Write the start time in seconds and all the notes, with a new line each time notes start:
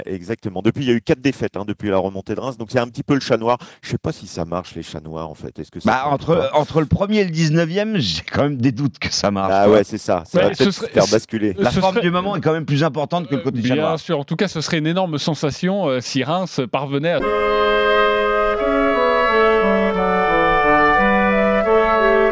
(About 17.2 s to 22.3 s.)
17.20 G#3 G#4 C5 D#5
18.55 C#4 C#5 E5
18.93 B3
19.27 A3 A4
19.61 G3
19.93 F#3 D5 F#5
20.26 E3
20.62 D3
20.95 G3 B4
21.30 E5
21.64 A3 A4 C#5
21.98 G4